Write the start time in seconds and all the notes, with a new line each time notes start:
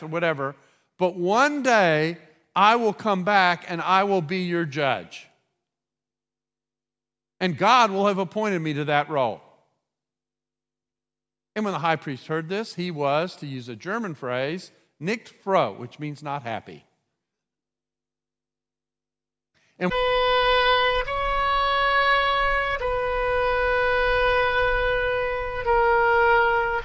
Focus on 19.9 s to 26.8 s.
19.90 B4
21.06 C#5
22.80 B4
25.65 A#4